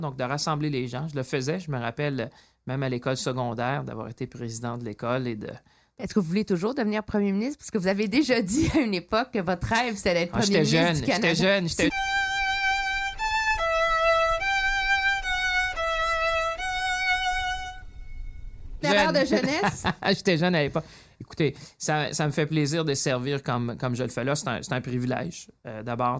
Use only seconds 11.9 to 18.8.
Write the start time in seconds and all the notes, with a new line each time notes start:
11.90 G5
13.18 A5
13.58 E5
14.39 G5
15.22 F#5
15.76 E5
16.57 F#5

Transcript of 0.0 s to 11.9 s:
donc de rassembler les gens. Je le faisais, je me rappelle, même à l'école secondaire, d'avoir été président de l'école et de est-ce que vous voulez toujours devenir premier ministre? Parce que vous avez déjà dit à une époque que votre rêve, c'était d'être ah, premier ministre du Canada. J'étais jeune, j'étais